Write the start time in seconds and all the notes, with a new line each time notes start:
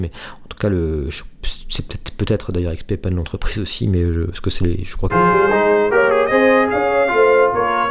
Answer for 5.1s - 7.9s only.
5.10 F3 F4 G#4 C5
5.31 G3
5.51 G#3 D#4
5.90 A#3 G4 A#4 C#5
6.10 G#4
6.26 C4 G#4 C5 D#5
6.70 C#4 C#5 F5
7.08 A3 F4
7.15 C5
7.53 A#3 A#4 C#5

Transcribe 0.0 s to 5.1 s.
mais en tout cas, le, c'est peut-être peut-être d'ailleurs XP Pen l'entreprise aussi, mais je, parce que c'est, je crois